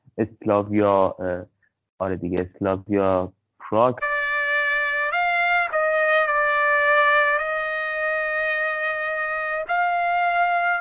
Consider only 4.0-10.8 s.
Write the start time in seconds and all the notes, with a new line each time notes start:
4.01 D5
5.11 F5
5.71 D#5
6.27 D5
7.38 D#5
9.68 F5